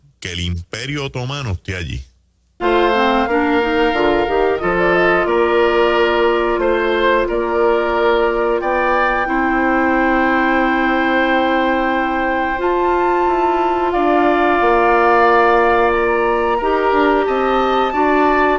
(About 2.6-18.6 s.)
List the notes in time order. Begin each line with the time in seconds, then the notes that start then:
2.60 A3 F4 C5 F5
2.94 C4
3.27 A#3 D4 A#4
3.61 D#4
3.92 D3 F4
4.27 D#3 G4
4.58 F3 F4 A4 D#5
4.78 D5
4.93 D#5
5.25 A#3 A#4 D5
6.58 A3 C5
7.27 A#3 A#4 D5
8.60 B3 D5 G5
9.25 C4 E4 C5
12.57 F4 A5
13.27 E4
13.91 D4 D5 F5
14.60 A#3
15.92 A#5
16.57 D#4 G4 A#4
16.92 D4
17.25 C4 D#5 A5
17.92 D4 F#4 D5